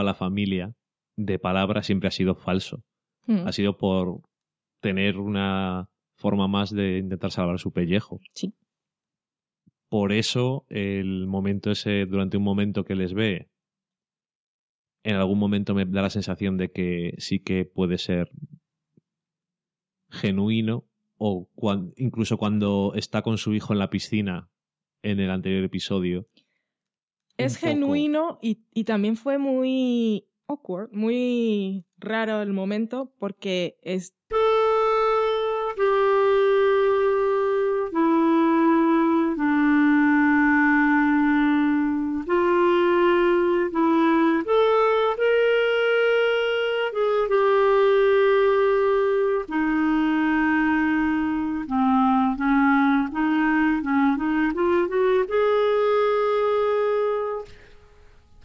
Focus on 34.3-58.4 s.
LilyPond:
\new Staff \with { instrumentName = "clarinet" } { \time 4/4 \tempo 4 = 83 a'2 g'2~ | g'4 e'2 d'4~ | d'2. f'4~ | f'4 e'4 a'4 ais'4~ |
ais'4. gis'8 g'2~ | g'4 dis'2. | c'4 cis'4 dis'4 cis'8 dis'8 | f'8 fis'8 gis'2. | }